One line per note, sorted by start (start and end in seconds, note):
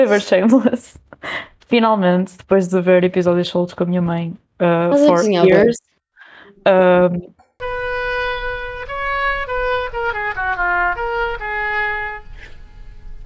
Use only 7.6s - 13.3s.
7.60 8.86 B4
8.87 9.47 C#5
9.47 9.89 B4
9.93 10.13 A#4
10.13 10.34 G#4
10.35 10.56 F#4
10.56 10.95 F4
10.95 11.37 A#4
11.40 12.23 G#4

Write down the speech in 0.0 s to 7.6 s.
ver Shameless. Finalmente, depois de ver episódios soltos com a minha mãe uh, for years. Um,